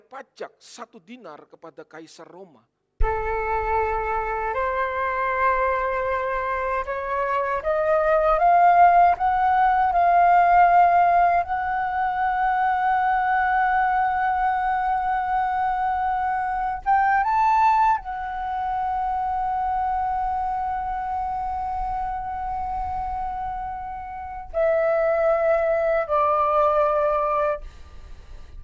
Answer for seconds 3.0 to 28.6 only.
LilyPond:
\new Staff \with { instrumentName = "flute" } { \time 4/4 \tempo 4 = 78 a'2 c''2~ | c''4 cis''4 dis''4 f''4 | fis''4 f''2 fis''4~ | fis''1~ |
fis''2 g''8 a''4 fis''8~ | fis''1~ | fis''1 | e''2 d''2 | }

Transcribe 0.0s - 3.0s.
pajak satu dinar kepada Kaisar Roma.